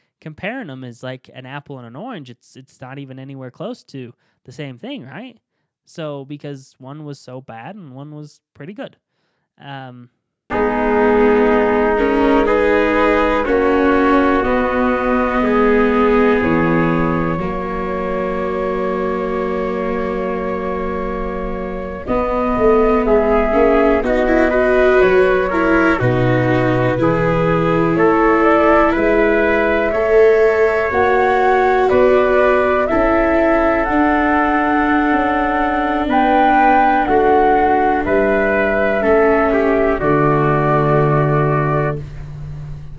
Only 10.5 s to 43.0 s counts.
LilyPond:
<<
  \new Staff \with { instrumentName = "flute" } { \time 4/4 \tempo 4 = 61 gis'4. ais'8 b'4 cis''4 | dis''2 cis''2~ | cis''2.~ cis''8. dis''16~ | dis''8. e''4 dis''4 cis''4 b'16~ |
b'4.~ b'16 cis''8 d''8 e''4~ e''16~ | e''8. fis''4 d''4 e''4 fis''16~ | fis''2 g''4 fis''4 | e''2 d''2 | }
  \new Staff \with { instrumentName = "trumpet" } { \time 4/4 dis'2 gis'4 fis'4~ | fis'4 gis'2 fis'4~ | fis'1~ | fis'8. gis'4 fis'8 b'4 ais'8 fis'16~ |
fis'8. gis'4 a'4 b'4 cis''16~ | cis''4.~ cis''16 b'4 a'4~ a'16~ | a'2 b'4 fis'4 | b'4 a'8 g'8 fis'2 | }
  \new Staff \with { instrumentName = "viola" } { \time 4/4 b4. cis'8 dis'4 cis'4 | b2. ais4~ | ais2.~ ais8. b16~ | b4~ b16 cis'8 dis'16 e'16 fis'4 e'8 dis'16~ |
dis'8. e'2. a'16~ | a'8. fis'2 e'4 d'16~ | d'1~ | d'4 cis'4 a2 | }
  \new Staff \with { instrumentName = "tuba" } { \time 4/4 gis2. ais4 | b4 gis4 e4 fis4~ | fis2.~ fis8. b16~ | b16 a8 gis8 ais8 b4 fis4 b,16~ |
b,8. e4 a4 gis4 a16~ | a8. ais4 b4 cis'4 d'16~ | d'4 cis'4 b4 a4 | g4 a4 d2 | }
>>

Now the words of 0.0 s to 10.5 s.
comparing them is like an apple and an orange. It's it's not even anywhere close to the same thing, right? So because one was so bad and one was pretty good. Um,